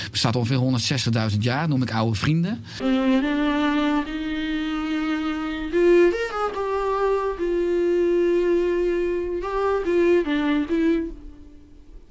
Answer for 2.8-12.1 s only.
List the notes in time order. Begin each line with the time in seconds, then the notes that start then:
2.80 C4
3.21 D4
4.06 D#4
5.72 F4
6.12 A#4
6.31 G#4
6.54 G4
7.38 F4
9.42 G4
9.85 F4
10.24 D4
10.69 E4